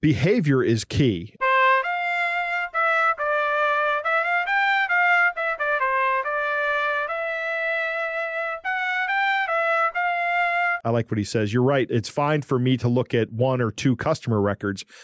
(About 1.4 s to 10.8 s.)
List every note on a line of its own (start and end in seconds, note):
1.40 1.83 C5
1.83 2.70 F5
2.73 3.17 E5
3.18 4.04 D5
4.04 4.24 E5
4.24 4.46 F5
4.46 4.88 G5
4.88 5.32 F5
5.36 5.57 E5
5.58 5.80 D5
5.80 6.23 C5
6.24 7.08 D5
7.08 8.61 E5
8.64 9.07 F#5
9.07 9.47 G5
9.47 9.91 E5
9.94 10.81 F5